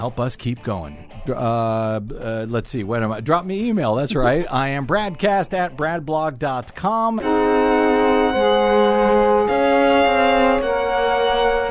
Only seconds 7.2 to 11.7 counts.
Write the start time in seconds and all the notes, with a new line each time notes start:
7.20 C4 D#4 G#4 F#5
8.31 G#3 G#4 C5
9.47 C#4 C#5 F5
10.05 C4
10.59 A#3 A#4 F#5